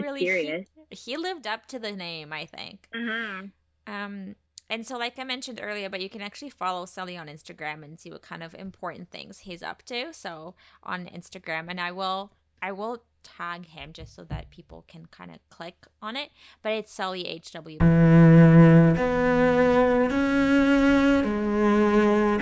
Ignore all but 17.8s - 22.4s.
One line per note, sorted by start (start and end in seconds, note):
17.80 18.95 E3
18.96 20.10 B3
20.10 21.24 C#4
21.24 22.39 G#3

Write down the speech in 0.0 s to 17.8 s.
really serious. He, he, lived up to the name, I think. Mm-hmm. Um, and so like I mentioned earlier, but you can actually follow Sully on Instagram and see what kind of important things he's up to. So on Instagram, and I will I will tag him just so that people can kind of click on it. But it's Sully H W